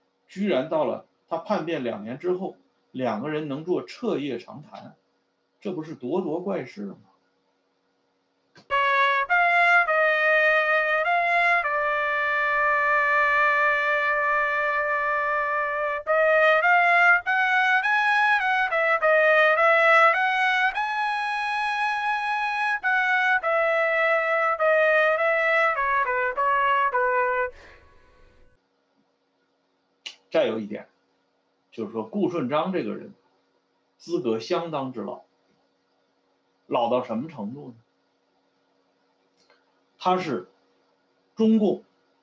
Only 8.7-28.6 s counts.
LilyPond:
\new Staff \with { instrumentName = "trumpet" } { \time 4/4 \tempo 4 = 102 cis''4 f''4 dis''2 | f''4 d''2.~ | d''1~ | d''8 dis''4 f''4 fis''4 gis''8~ |
gis''8 fis''8 e''8 dis''4 e''4 fis''8~ | fis''8 gis''2.~ gis''8 | fis''4 e''2 dis''4 | e''4 cis''8 b'8 cis''4 b'4 | }